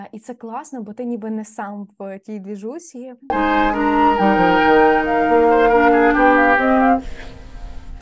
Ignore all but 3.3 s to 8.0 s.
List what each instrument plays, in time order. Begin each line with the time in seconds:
3.30 bassoon G#3, clarinet D#4, oboe C5, flute G#5
3.72 clarinet D4, oboe A#4, flute A#5
4.17 bassoon G3, clarinet D#4, flute G5
4.36 bassoon F3
4.65 bassoon D#3
5.05 flute F5
5.28 bassoon A#3
5.49 oboe C5
5.68 clarinet D4, oboe A#4
5.92 oboe G#4
6.13 bassoon B3, oboe G4, flute G5
6.35 flute F5
6.56 bassoon C4, clarinet C4, flute D#5
6.79 flute F5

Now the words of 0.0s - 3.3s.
і це класно, бо ти ніби не сам в тій двіжусі,